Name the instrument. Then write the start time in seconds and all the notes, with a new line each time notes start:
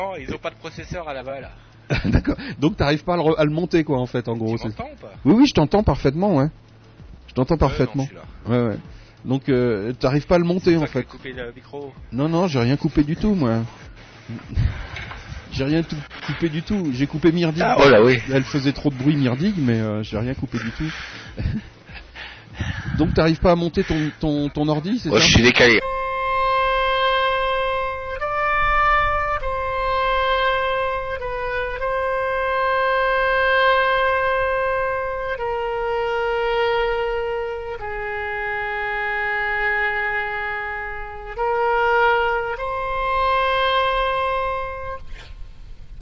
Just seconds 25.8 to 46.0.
oboe
25.80 C5
28.19 D5
29.41 C5
31.19 B4
31.79 C5
35.38 A#4
37.79 G#4
41.36 A#4
42.57 C5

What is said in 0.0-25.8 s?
Non, ils ont pas de processeur à Laval. D'accord. Donc t'arrives pas à le, re- à le monter, quoi, en fait, en gros. tu m'entends ou pas? Oui, oui, je t'entends parfaitement, ouais. Je t'entends parfaitement. Ouais, non, je suis là. Ouais, ouais. Donc euh, t'arrives pas à le monter, en fait. coupé le micro. Non, non, j'ai rien coupé du tout, moi. J'ai rien tout coupé du tout. J'ai coupé Myrdig. Ah, oh là, oui. Elle faisait trop de bruit Myrdig, mais euh, j'ai rien coupé du tout. Donc t'arrives pas à monter ton, ton, ton ordi, c'est Ouais, je ça suis décalé.